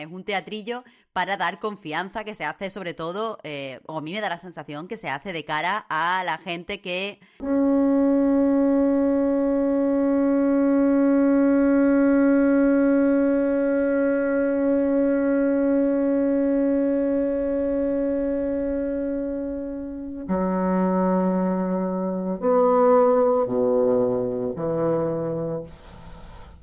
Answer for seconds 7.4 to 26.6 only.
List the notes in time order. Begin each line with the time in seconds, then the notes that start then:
7.40 C#4
20.27 F#3
22.40 B3
23.46 B2
24.55 E3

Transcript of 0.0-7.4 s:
Es un teatrillo para dar confianza que se hace sobre todo, eh, o a mí me da la sensación que se hace de cara a la gente que